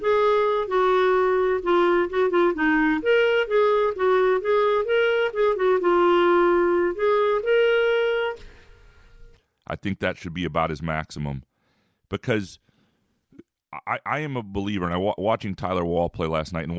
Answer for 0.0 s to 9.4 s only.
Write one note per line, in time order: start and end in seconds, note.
0.00 0.67 G#4
0.67 1.60 F#4
1.62 2.09 F4
2.09 2.30 F#4
2.30 2.53 F4
2.54 3.00 D#4
3.02 3.47 A#4
3.47 3.93 G#4
3.95 4.40 F#4
4.40 4.84 G#4
4.84 5.31 A#4
5.33 5.56 G#4
5.56 5.79 F#4
5.80 6.95 F4
6.95 7.41 G#4
7.43 8.36 A#4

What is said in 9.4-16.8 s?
I think that should be about his maximum because I, I am a believer, and I wa- watching Tyler Wahl play last night, and